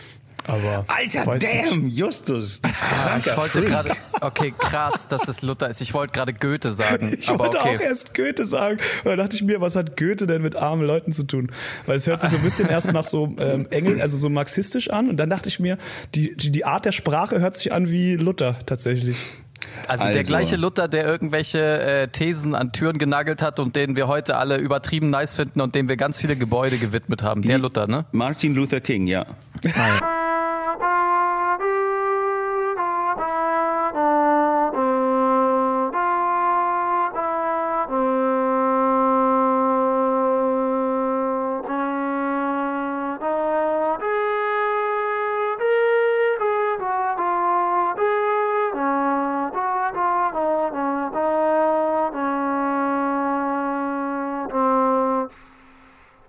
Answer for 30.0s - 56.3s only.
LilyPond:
\new Staff \with { instrumentName = "trombone" } { \time 4/4 \tempo 4 = 76 e'4 f'4 g'4. f'8 | e'4 d'4 c'4. f'8~ | f'4 e'4 c'2~ | c'2~ c'8. cis'4~ cis'16~ |
cis'8. dis'4 gis'2 ais'16~ | ais'8. gis'8 fis'8 f'4 gis'4 cis'16~ | cis'8. fis'8 f'8 dis'8 cis'8 dis'4~ dis'16 | cis'2. c'4 | }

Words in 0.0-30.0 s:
Aber. Alter, damn, Justus. Ah, ich wollte gerade, okay, krass, dass es Luther ist. Ich wollte gerade Goethe sagen, Ich aber wollte okay. auch erst Goethe sagen. Und dann dachte ich mir, was hat Goethe denn mit armen Leuten zu tun? Weil es hört sich so ein bisschen erst nach so ähm, Engel, also so marxistisch an. Und dann dachte ich mir, die, die, die Art der Sprache hört sich an wie Luther tatsächlich. Also, der Also. gleiche Luther, der irgendwelche äh, Thesen an Türen genagelt hat und den wir heute alle übertrieben nice finden und dem wir ganz viele Gebäude gewidmet haben. Der Luther, ne? Martin Luther King, ja.